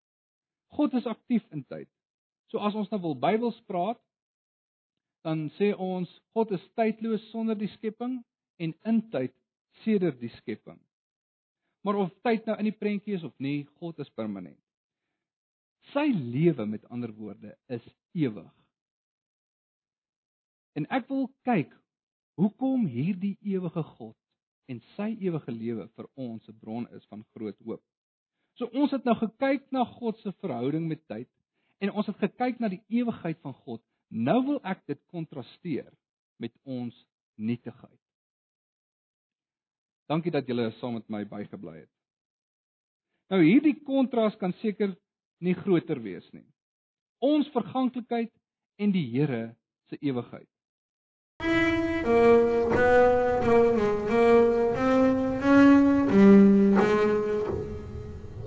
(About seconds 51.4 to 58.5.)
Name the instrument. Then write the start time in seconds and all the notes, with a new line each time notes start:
double bass
51.40 E4
52.04 A#3
52.75 B3
53.43 A#3
53.76 G#3
54.09 A#3
54.74 C4
55.40 C#4
56.09 G3
56.79 G#3